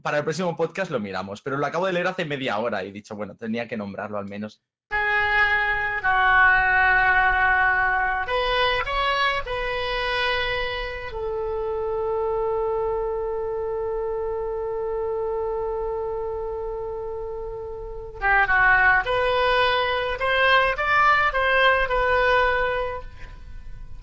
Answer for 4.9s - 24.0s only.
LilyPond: \new Staff \with { instrumentName = "oboe" } { \time 4/4 \tempo 4 = 106 gis'2 fis'2~ | fis'2 b'4 cis''4 | b'2. a'4~ | a'1~ |
a'1~ | a'2.~ a'8 g'8 | fis'4 b'2 c''4 | d''4 c''4 b'2 | }